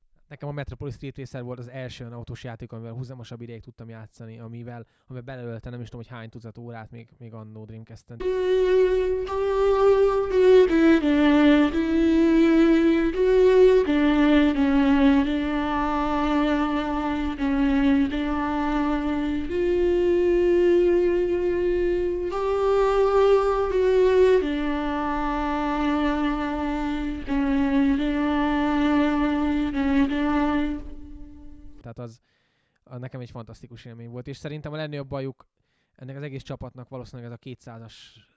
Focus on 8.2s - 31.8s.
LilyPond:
\new Staff \with { instrumentName = "viola" } { \time 4/4 \tempo 4 = 85 fis'4. g'4. fis'8 e'8 | d'4 e'2 fis'4 | d'4 cis'4 d'2~ | d'4 cis'4 d'2 |
f'1 | g'2 fis'4 d'4~ | d'2. cis'4 | d'2~ d'8 cis'8 d'4 | }